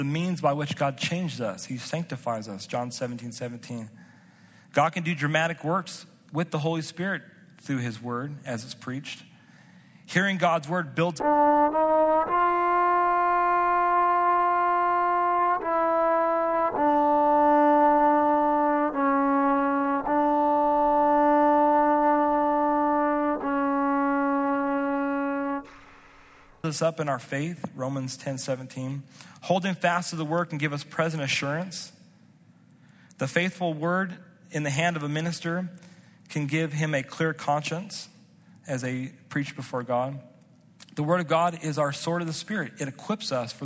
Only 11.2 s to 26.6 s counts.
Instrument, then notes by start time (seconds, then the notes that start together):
trombone
11.20 D4
11.71 D#4
12.27 F4
15.61 E4
16.76 D4
18.92 C#4
20.06 D4
23.42 C#4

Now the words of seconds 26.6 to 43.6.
us up in our faith, Romans 10, 17. Holding fast to the Word can give us present assurance. The faithful Word in the hand of a minister can give him a clear conscience as they preach before God. The Word of God is our sword of the Spirit, it equips us for